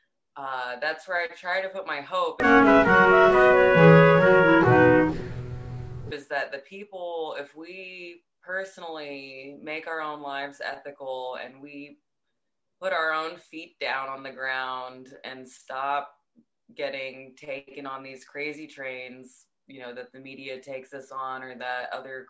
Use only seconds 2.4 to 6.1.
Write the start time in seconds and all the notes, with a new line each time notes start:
2.40 A#3 C#4 C#5 F#5
2.63 G#3 B4 E5
2.84 F#3 F#4 A#4 F#5
3.10 E5
3.30 B3 B4 D#5
3.53 C#5
3.75 E3 G#4
4.18 F#3 F#4 A#4
4.43 E4
4.63 B2 D#4 F#4 B4